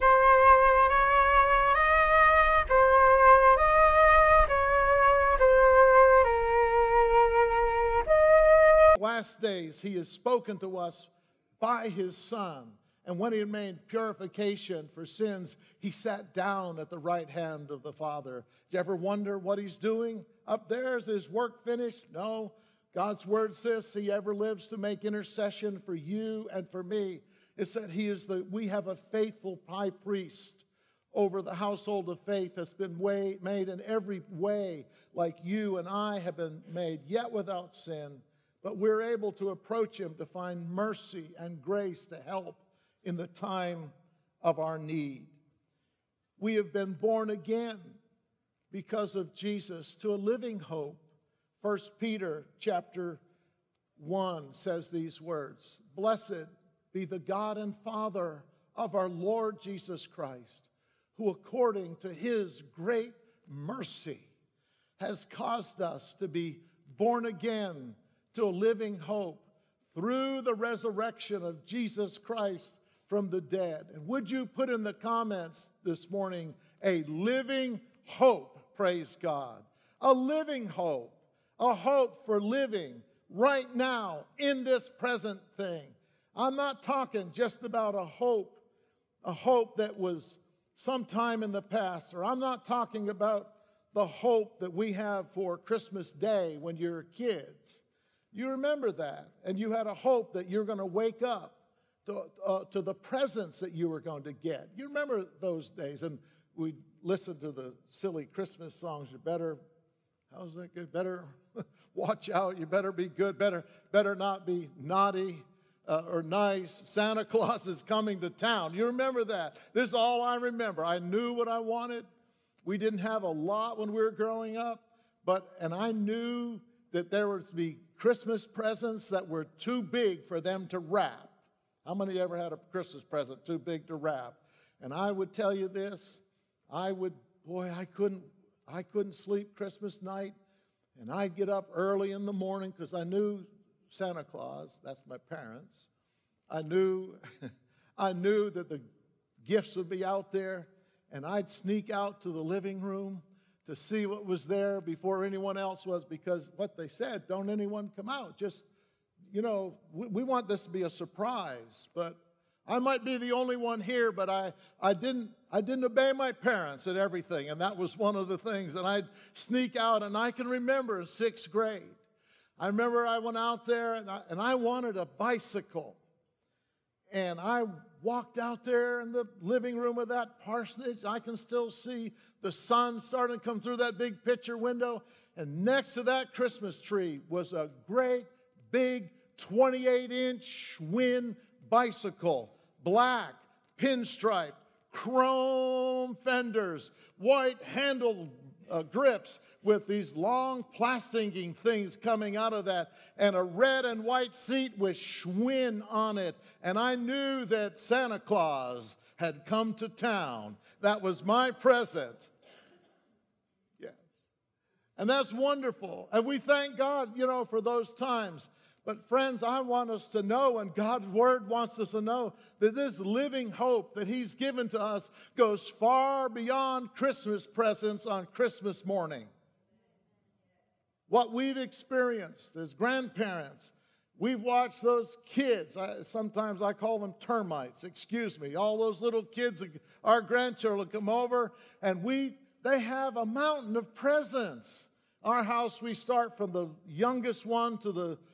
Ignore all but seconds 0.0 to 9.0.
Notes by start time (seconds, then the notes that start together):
0.00 C5
0.89 C#5
1.75 D#5
2.69 C5
3.56 D#5
4.48 C#5
5.39 C5
6.24 A#4
8.06 D#5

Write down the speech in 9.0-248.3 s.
last days, he has spoken to us by his Son. And when he had made purification for sins, he sat down at the right hand of the Father. Do you ever wonder what he's doing up there? Is his work finished? No. God's word says he ever lives to make intercession for you and for me. It said he is the, we have a faithful high priest over the household of faith that's been way, made in every way like you and I have been made, yet without sin. But we're able to approach him to find mercy and grace to help in the time of our need. We have been born again because of Jesus to a living hope First Peter chapter 1 says these words Blessed be the God and Father of our Lord Jesus Christ, who according to his great mercy has caused us to be born again to a living hope through the resurrection of Jesus Christ from the dead. And would you put in the comments this morning a living hope? Praise God. A living hope. A hope for living right now in this present thing. I'm not talking just about a hope, a hope that was sometime in the past, or I'm not talking about the hope that we have for Christmas Day when you're kids. You remember that, and you had a hope that you're going to wake up to, uh, to the presents that you were going to get. You remember those days, and we listened to the silly Christmas songs. You better, how's that good? Better watch out. You better be good. Better, better not be naughty. Uh, or nice, Santa Claus is coming to town. You remember that? This is all I remember. I knew what I wanted. We didn't have a lot when we were growing up, but, and I knew that there would be Christmas presents that were too big for them to wrap. How many ever had a Christmas present too big to wrap? And I would tell you this, I would, boy, I couldn't, I couldn't sleep Christmas night, and I'd get up early in the morning because I knew Santa Claus, that's my parents. I knew, I knew that the gifts would be out there, and I'd sneak out to the living room to see what was there before anyone else was because what they said, don't anyone come out. Just, you know, we, we want this to be a surprise, but I might be the only one here, but I, I, didn't, I didn't obey my parents at everything, and that was one of the things. And I'd sneak out, and I can remember sixth grade. I remember I went out there and I, and I wanted a bicycle. And I walked out there in the living room of that parsonage. I can still see the sun starting to come through that big picture window. And next to that Christmas tree was a great big 28 inch Schwinn bicycle, black, pinstripe, chrome fenders, white handle uh, grips with these long plasticing things coming out of that, and a red and white seat with Schwinn on it. And I knew that Santa Claus had come to town. That was my present. Yes. And that's wonderful. And we thank God, you know, for those times. But, friends, I want us to know, and God's Word wants us to know, that this living hope that He's given to us goes far beyond Christmas presents on Christmas morning. What we've experienced as grandparents, we've watched those kids. I, sometimes I call them termites, excuse me. All those little kids, our grandchildren come over, and we, they have a mountain of presents. Our house, we start from the youngest one to the